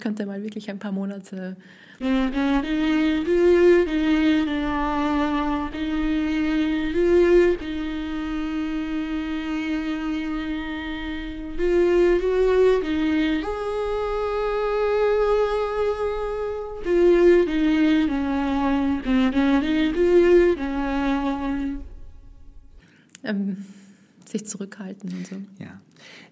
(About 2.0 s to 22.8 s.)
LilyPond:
\new Staff \with { instrumentName = "viola" } { \time 4/4 \tempo 4 = 97 c'8 cis'8 dis'4 f'4 dis'4 | d'2 dis'2 | f'4 dis'2.~ | dis'2.~ dis'8 f'8~ |
f'8 fis'4 dis'4 gis'4.~ | gis'1 | f'4 dis'4 cis'4. c'8 | cis'8 dis'8 f'4 cis'2 | }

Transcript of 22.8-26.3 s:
ähm, sich zurückhalten und so. Ja.